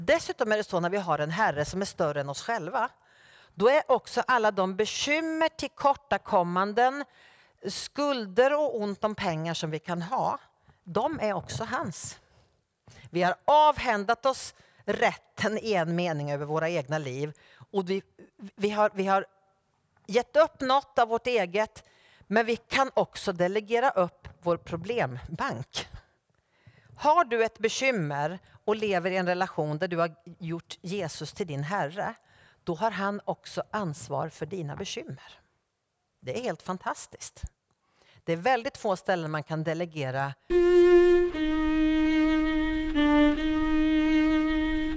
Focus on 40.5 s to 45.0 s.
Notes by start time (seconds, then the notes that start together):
40.50 F4
41.33 D#4
42.94 D4
43.37 D#4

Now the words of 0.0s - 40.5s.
Dessutom är det så när vi har en Herre som är större än oss själva, då är också alla de bekymmer, tillkortakommanden, skulder och ont om pengar som vi kan ha, de är också hans. Vi har avhändat oss rätten i en mening över våra egna liv och vi, vi, har, vi har gett upp något av vårt eget men vi kan också delegera upp vår problembank. Har du ett bekymmer och lever i en relation där du har gjort Jesus till din Herre, då har han också ansvar för dina bekymmer. Det är helt fantastiskt. Det är väldigt få ställen man kan delegera